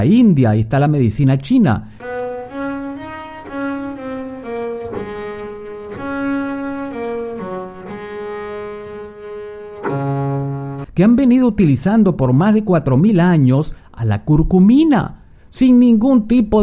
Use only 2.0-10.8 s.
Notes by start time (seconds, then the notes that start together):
2.00 B3
2.49 C#4
2.96 D#4
3.48 C#4
3.96 C4
4.43 A#3
4.96 G#3
5.97 C#4
6.91 A#3
7.38 F#3
7.88 G#3
9.88 C#3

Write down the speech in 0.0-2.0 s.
India, ahí está la medicina china,